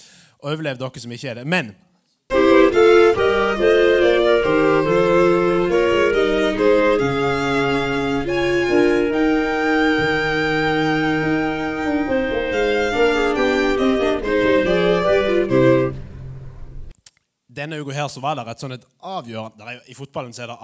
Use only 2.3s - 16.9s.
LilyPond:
<<
  \new Staff \with { instrumentName = "violin" } { \time 4/4 \tempo 4 = 141 c''4 f''4 dis''2 | d''4 c''2. | cis''4 dis''4 c''4 f''4~ | f''2 gis''2 |
g''1~ | g''1 | f''2 g''4 dis''4 | c''4 d''2 c''4 | }
  \new Staff \with { instrumentName = "clarinet" } { \time 4/4 g'4 a'4 ais'4 c''4~ | c''8 ais'4. a'2 | ais'2 gis'2~ | gis'2 cis''4 ais'4~ |
ais'1~ | ais'2. c''4~ | c''4 ais'8 gis'8 g'2 | c''2 b'4 g'4 | }
  \new Staff \with { instrumentName = "viola" } { \time 4/4 e'4 f'4 g'4 f'4~ | f'4 g'4 f'2~ | f'4 dis'2 cis'4~ | cis'2 f'2 |
dis'1~ | dis'1~ | dis'4 d'2 c'8 d'8 | dis'4 gis'4 g'8 f'8 e'4 | }
  \new Staff \with { instrumentName = "tuba" } { \time 4/4 c'8 b8 a4 g4 a4 | ais4 dis4 f2 | ais8 gis8 g4 gis4 cis4~ | cis2. d'4 |
dis'2 dis2~ | dis4 dis'4. d'8 c'8 ais8 | gis4 ais4 b4 c'8 ais8 | gis8 g8 f4 g4 c4 | }
>>